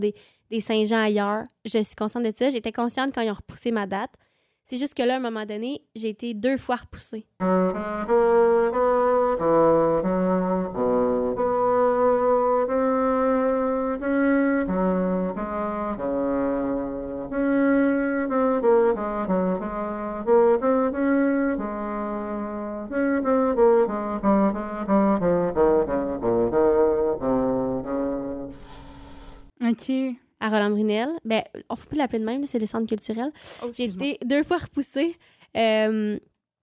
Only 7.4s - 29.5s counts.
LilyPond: \new Staff \with { instrumentName = "bassoon" } { \time 4/4 \tempo 4 = 91 fis8 gis8 ais4 b4 e4 | fis4 b,4 b2 | c'2 cis'4 fis4 | gis4 cis2 cis'4~ |
cis'8 c'8 ais8 gis8 fis8 gis4 ais8 | c'8 cis'4 gis2 cis'8 | c'8 ais8 gis8 g8 gis8 g8 f8 dis8 | cis8 ais,8 dis4 c4 cis4 | }